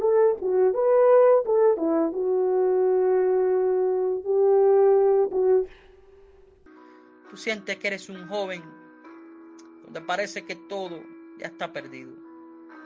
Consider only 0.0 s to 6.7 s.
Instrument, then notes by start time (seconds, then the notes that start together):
horn
0.00 A4
0.41 F#4
0.73 B4
1.45 A4
1.77 E4
2.12 F#4
4.24 G4
5.31 F#4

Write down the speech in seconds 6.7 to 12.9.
tú sientes que eres un joven donde parece que todo ya está perdido.